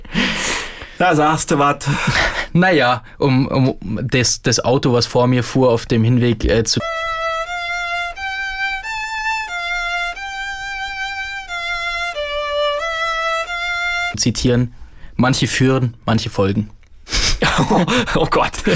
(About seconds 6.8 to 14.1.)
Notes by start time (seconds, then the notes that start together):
6.80 E5
7.46 F5
8.16 G5
8.83 A5
9.48 F5
10.15 G5
11.47 F5
12.14 D5
12.79 E5
13.46 F5